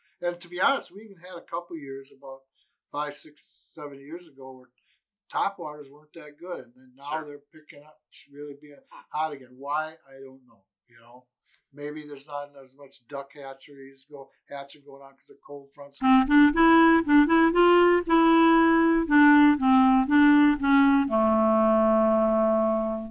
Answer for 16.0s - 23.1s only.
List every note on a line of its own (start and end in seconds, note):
16.01 16.27 C4
16.27 16.52 D4
16.53 17.04 E4
17.04 17.26 D4
17.26 17.51 E4
17.51 18.02 F4
18.06 19.06 E4
19.06 19.57 D4
19.57 20.07 C4
20.07 20.57 D4
20.59 21.08 C#4
21.08 23.11 A3